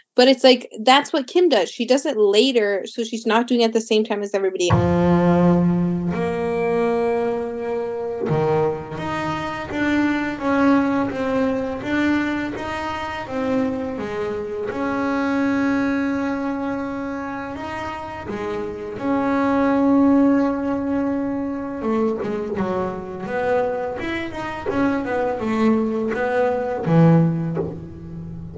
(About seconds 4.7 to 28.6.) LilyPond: \new Staff \with { instrumentName = "double bass" } { \time 4/4 \tempo 4 = 84 f2 ais2~ | ais4 dis4 dis'4 d'4 | cis'4 c'4 d'4 dis'4 | c'4 gis4 cis'2~ |
cis'2 dis'4 gis4 | cis'1 | a8 gis8 fis4 b4 e'8 dis'8 | cis'8 b8 a4 b4 e4 | }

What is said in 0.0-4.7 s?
but it's like that's what Kim does. She does it later, so she's not doing it at the same time as everybody